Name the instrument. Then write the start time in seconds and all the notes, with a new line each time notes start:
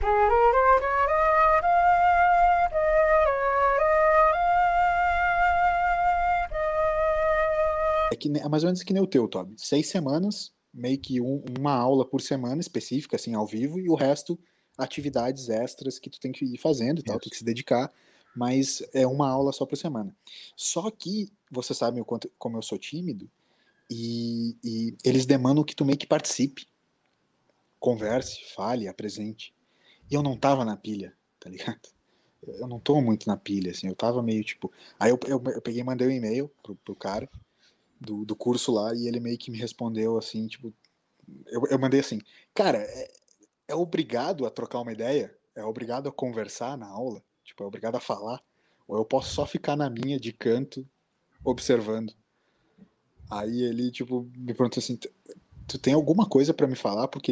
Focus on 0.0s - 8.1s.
flute
0.02 G#4
0.29 A#4
0.52 C5
0.80 C#5
1.07 D#5
1.61 F5
2.71 D#5
3.25 C#5
3.78 D#5
4.32 F5
6.50 D#5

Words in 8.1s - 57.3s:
aqui é mais ou menos que nem o teu, Toby. Seis semanas, meio que um, uma aula por semana específica, assim, ao vivo, e o resto atividades extras que tu tem que ir fazendo e tal, tem que se dedicar, mas é uma aula só por semana. Só que, você sabe o quanto, como eu sou tímido, e, e eles demandam que tu meio que participe, converse, fale, apresente. E eu não tava na pilha, tá ligado? Eu não tô muito na pilha, assim, eu tava meio tipo. Aí eu, eu, eu peguei e mandei um e-mail pro, pro cara do, do curso lá, e ele meio que me respondeu assim, tipo. Eu, eu mandei assim, cara, é, é obrigado a trocar uma ideia? É obrigado a conversar na aula? Tipo, é obrigado a falar? Ou eu posso só ficar na minha de canto, observando? Aí ele, tipo, me perguntou assim: tu tem alguma coisa para me falar? Porque,